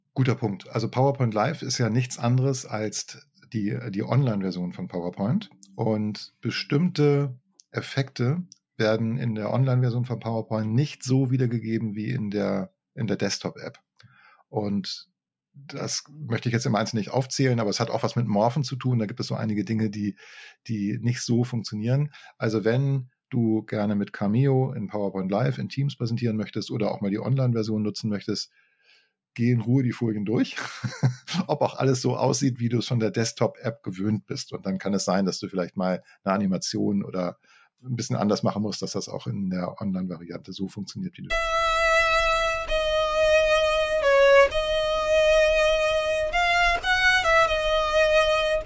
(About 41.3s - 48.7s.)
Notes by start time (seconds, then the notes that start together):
41.30 E5
42.68 D#5
44.02 C#5
44.51 D#5
46.32 F5
46.83 F#5
47.24 E5
47.47 D#5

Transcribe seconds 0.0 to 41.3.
Guter Punkt. Also PowerPoint Live ist ja nichts anderes als die, die Online-Version von PowerPoint. Und bestimmte Effekte werden in der Online-Version von PowerPoint nicht so wiedergegeben wie in der, in der Desktop-App. Und das möchte ich jetzt im Einzelnen nicht aufzählen, aber es hat auch was mit Morphen zu tun. Da gibt es so einige Dinge, die, die nicht so funktionieren. Also wenn du gerne mit Cameo in PowerPoint Live in Teams präsentieren möchtest oder auch mal die Online-Version nutzen möchtest, geh in Ruhe die Folien durch, ob auch alles so aussieht, wie du es von der Desktop-App gewöhnt bist. Und dann kann es sein, dass du vielleicht mal eine Animation oder ein bisschen anders machen musst, dass das auch in der Online-Variante so funktioniert, wie du